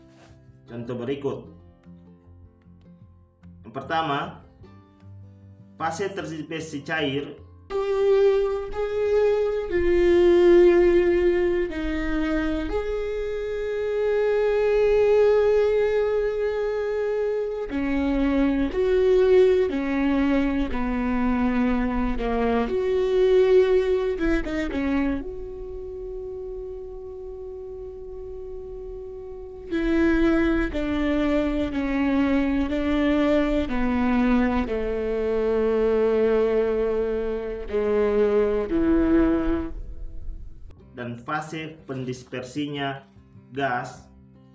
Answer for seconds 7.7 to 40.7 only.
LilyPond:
\new Staff \with { instrumentName = "viola" } { \time 4/4 \tempo 4 = 60 g'4 gis'4 f'2 | dis'4 gis'2.~ | gis'2 cis'4 fis'4 | cis'4 b4. ais8 fis'4~ |
fis'8 e'16 dis'16 cis'8 fis'2~ fis'8~ | fis'2 e'4 d'4 | cis'4 d'4 b4 a4~ | a2 gis4 e4 | }